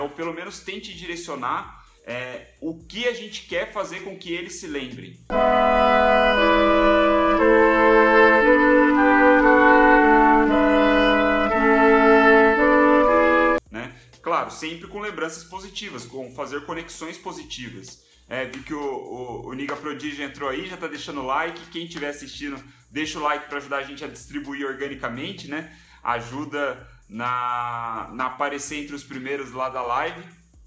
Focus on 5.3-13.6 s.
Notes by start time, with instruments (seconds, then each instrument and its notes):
5.30 bassoon G#3, clarinet B3, oboe B4, flute E5
6.36 clarinet E4, flute D5
7.38 bassoon A3, oboe A4, flute C5
8.40 bassoon B3, clarinet D4, flute B4
8.95 oboe G4
9.41 oboe F#4, flute A4
10.02 bassoon A3
10.46 bassoon G#3, oboe B4, flute E5
11.49 bassoon A3, oboe A4
11.55 clarinet C#4
12.54 bassoon B3, clarinet D4, flute D5
13.07 clarinet E4, oboe G#4